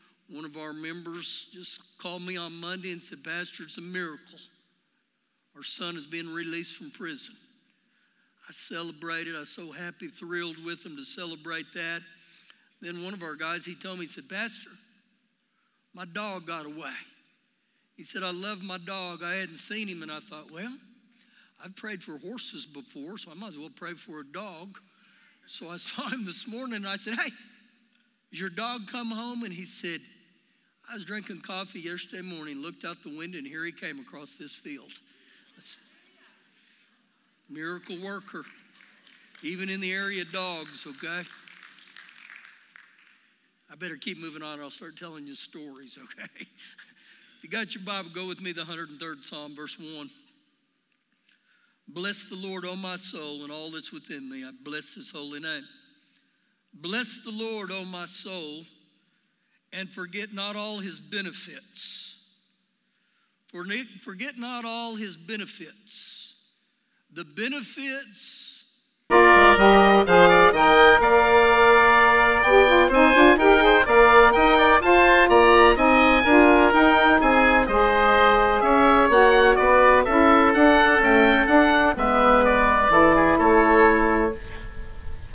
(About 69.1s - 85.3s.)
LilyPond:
<<
  \new Staff \with { instrumentName = "oboe" } { \time 4/4 \tempo 4 = 126 d''4 dis''4 f''4 g''4 | f''2. g''4 | gis''4 g''4 f''4 g''4 | a''4 ais''4 gis''2 |
g''4 gis''4 dis''2 | e''4 fis''4 d''4 e''4 | fis''4 g''4 fis''4 e''4 | d''2 cis''2 | }
  \new Staff \with { instrumentName = "oboe" } { \time 4/4 ais'2 c''8 d''8 dis''4 | d''1 | c''4 ais'8 c''8 d''4 dis''8 d''8 | c''4 d''4 dis''4 ais'4~ |
ais'4 gis'4 c''2 | cis''2 b'4 a'4~ | a'2. b'4~ | b'4 a'8 gis'8 a'2 | }
  \new Staff \with { instrumentName = "saxophone" } { \time 4/4 f'4 g'4 gis'4 ais'4~ | ais'2. g'8 f'8 | dis'8 f'8 g'8 gis'8 ais'2 | f'2 dis'4 f'4 |
dis'2 gis'2~ | gis'4 fis'2 e'4 | d'4 a4 d'4 b4~ | b4 e'2. | }
  \new Staff \with { instrumentName = "bassoon" } { \time 4/4 ais8 gis8 g4 f4 dis4 | ais2. b4 | c'8 d'8 dis'4 ais4 dis'4 | f'4 ais4 c'4 d'4 |
dis'4 c'4 gis2 | cis'4 ais4 b4 cis'4 | d'4 cis'4 d'4 gis4~ | gis4 e4 a2 | }
>>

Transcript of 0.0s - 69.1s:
one of our members just called me on Monday and said, Pastor, it's a miracle. Our son has been released from prison. I celebrated. I was so happy, thrilled with him to celebrate that. Then one of our guys, he told me, he said, Pastor, my dog got away. He said, I love my dog. I hadn't seen him, and I thought, well, I've prayed for horses before, so I might as well pray for a dog. So I saw him this morning, and I said, Hey, your dog come home? And he said, I was drinking coffee yesterday morning, looked out the window, and here he came across this field. That's miracle worker, even in the area of dogs, okay? I better keep moving on, or I'll start telling you stories, okay? you got your Bible, go with me, the 103rd Psalm, verse 1. Bless the Lord, O my soul, and all that's within me. I bless his holy name. Bless the Lord, O my soul, and forget not all his benefits. Forget not all his benefits, the benefits